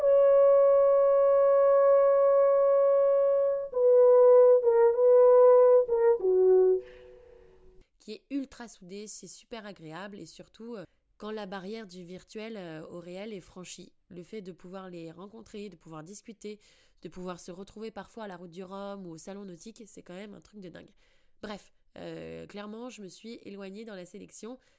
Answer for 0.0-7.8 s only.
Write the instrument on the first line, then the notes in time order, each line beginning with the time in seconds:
horn
0.00 C#5
3.72 B4
4.63 A#4
4.93 B4
5.88 A#4
6.20 F#4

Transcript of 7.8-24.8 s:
qui est ultra soudée, c'est super agréable et surtout euh, quand la barrière du virtuel euh, au réel est franchie, le fait de pouvoir les rencontrer, de pouvoir discuter, de pouvoir se retrouver parfois à la route du Rhum ou au salon nautique, c'est quand même un truc de dingue. Bref, euh, clairement, je me suis éloignée dans la sélection,